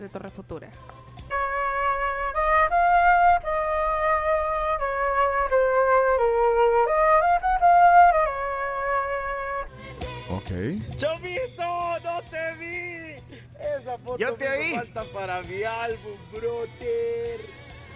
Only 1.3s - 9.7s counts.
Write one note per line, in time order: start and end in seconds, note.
1.30 2.33 C#5
2.34 2.69 D#5
2.70 3.39 F5
3.43 4.79 D#5
4.79 5.49 C#5
5.50 6.17 C5
6.17 6.86 A#4
6.86 7.21 D#5
7.21 7.39 F5
7.41 7.58 F#5
7.60 8.11 F5
8.11 8.25 D#5
8.25 9.65 C#5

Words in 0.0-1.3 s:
de Torre Futura.